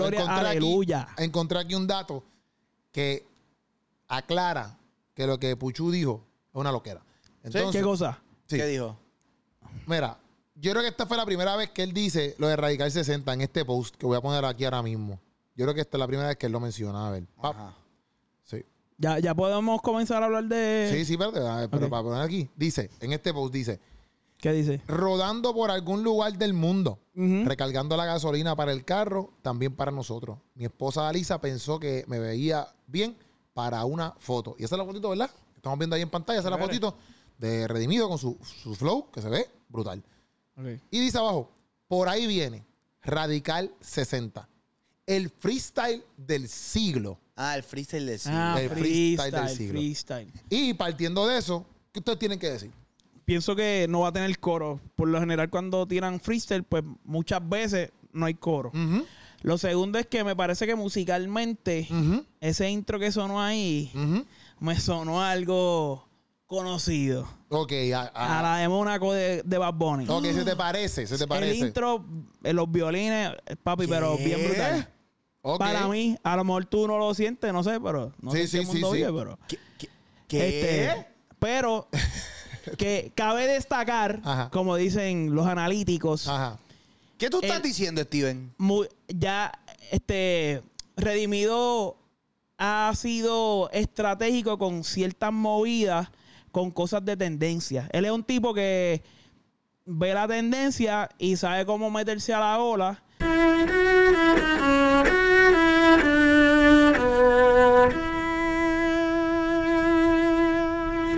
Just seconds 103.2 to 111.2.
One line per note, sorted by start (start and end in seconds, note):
103.20 103.67 E4
103.69 104.13 F#4
104.13 104.37 E4
104.40 104.59 D#4
104.59 105.06 C#4
105.08 105.53 F#4
105.53 106.00 E4
106.01 106.95 D4
106.96 107.90 B3
107.91 111.18 E4